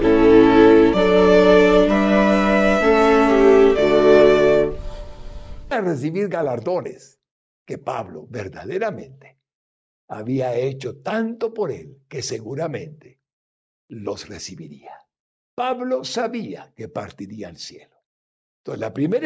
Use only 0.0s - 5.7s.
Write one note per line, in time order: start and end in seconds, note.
0.00 0.93 A2
0.00 0.96 C#4
0.00 0.95 E4
0.00 0.92 A4
0.92 1.86 F#3
0.92 2.81 D4
0.92 1.88 A4
0.92 1.86 D5
1.86 2.79 G3
1.86 2.82 B4
1.86 3.74 E5
2.79 3.73 A3
2.79 3.75 C#4
2.79 3.29 A4
3.29 3.76 G4
3.74 4.71 D3
3.74 4.70 A3
3.74 4.71 F#4
3.74 4.68 D5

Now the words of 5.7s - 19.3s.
a recibir galardones que Pablo verdaderamente había hecho tanto por Él que seguramente los recibiría. Pablo sabía que partiría al cielo. Entonces, la primera